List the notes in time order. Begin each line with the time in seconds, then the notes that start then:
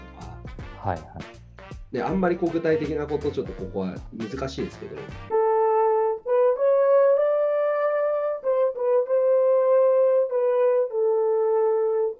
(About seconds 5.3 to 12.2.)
5.30 A4
6.25 B4
6.56 C#5
7.17 D5
8.43 C5
8.75 B4
9.06 C5
10.30 B4
10.90 A4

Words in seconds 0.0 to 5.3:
とか。はいであんまりこう具体的なことちょっとここは難しいですけど